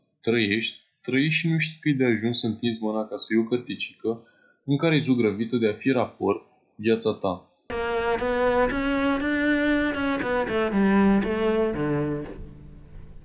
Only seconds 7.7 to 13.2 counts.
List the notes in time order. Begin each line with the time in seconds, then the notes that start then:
7.70 A#3
8.19 B3
8.70 C#4
9.20 D4
9.94 C#4
10.21 B3
10.48 A3
10.71 G3
11.23 A3
11.73 D3